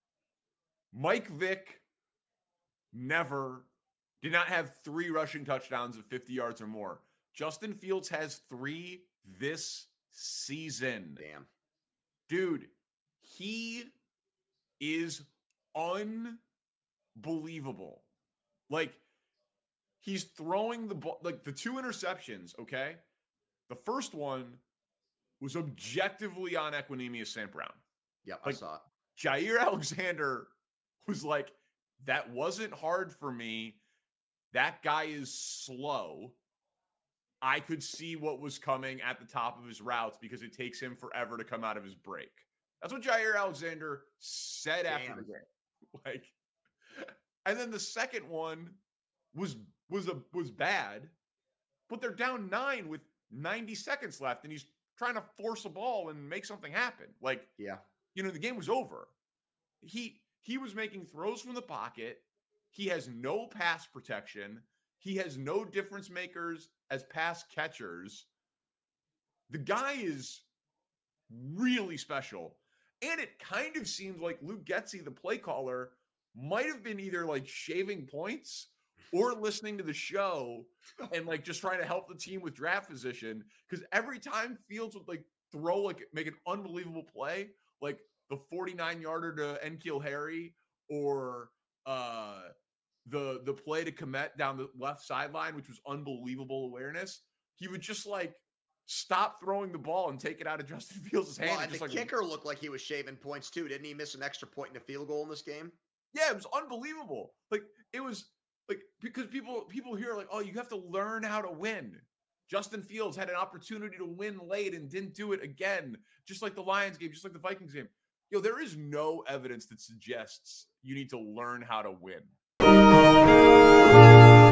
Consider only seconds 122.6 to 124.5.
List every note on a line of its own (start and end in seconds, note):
122.60 122.92 G3
122.60 123.89 D#4
122.60 123.24 A#4
122.60 123.25 D#5
122.92 123.24 D#3
123.25 123.89 A#3
123.25 124.52 G#4
123.25 124.52 F5
123.89 124.52 A#2
123.89 124.52 D4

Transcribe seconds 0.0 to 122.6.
Mike Vick never did not have three rushing touchdowns of 50 yards or more. Justin Fields has three this season. Damn. Dude, he is unbelievable. Like, he's throwing the ball, like the two interceptions, okay? The first one was objectively on Equanimeous St. Brown. Yeah, like, I saw it. Jaire Alexander was like, that wasn't hard for me. That guy is slow. I could see what was coming at the top of his routes because it takes him forever to come out of his break. That's what Jaire Alexander said Damn. after the game. Like, and then the second one was was a was bad, but they're down nine with 90 seconds left, and he's trying to force a ball and make something happen. Like, yeah, you know, the game was over. He he was making throws from the pocket. He has no pass protection. He has no difference makers as pass catchers. The guy is really special. And it kind of seems like Luke Getsy, the play caller, might have been either like shaving points or listening to the show and like just trying to help the team with draft position. Because every time Fields would like throw, like make an unbelievable play, like the 49 yarder to N'Keal Harry or uh the the play to Kmet down the left sideline, which was unbelievable awareness. He would just like stop throwing the ball and take it out of Justin Fields' hand. Well, and and the like, kicker looked like he was shaving points too. Didn't he miss an extra point in the field goal in this game? Yeah, it was unbelievable. Like it was like because people people here are like, oh, you have to learn how to win. Justin Fields had an opportunity to win late and didn't do it again, just like the Lions game, just like the Vikings game. Yo, there is no evidence that suggests you need to learn how to win.